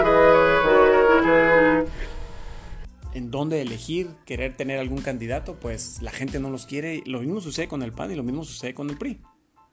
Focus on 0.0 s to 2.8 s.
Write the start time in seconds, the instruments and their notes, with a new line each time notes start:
0.00 bassoon E3, clarinet G#4, oboe B4, flute D#5
0.33 flute C#5
0.62 bassoon D#3, clarinet F#4
0.92 oboe A#4
1.07 clarinet E4
1.23 bassoon E3, oboe G#4, flute B4
1.53 clarinet D#4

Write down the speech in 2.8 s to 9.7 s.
en dónde elegir, querer tener algún candidato, pues la gente no los quiere. Lo mismo sucede con el PAN y lo mismo sucede con el PRI.